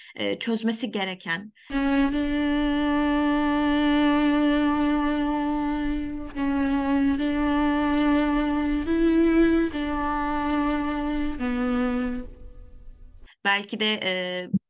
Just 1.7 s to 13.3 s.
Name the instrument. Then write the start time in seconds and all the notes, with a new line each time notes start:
viola
1.70 C#4
2.11 D4
6.34 C#4
7.18 D4
8.86 E4
9.72 D4
11.38 B3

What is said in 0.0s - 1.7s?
e, çözmesi gereken,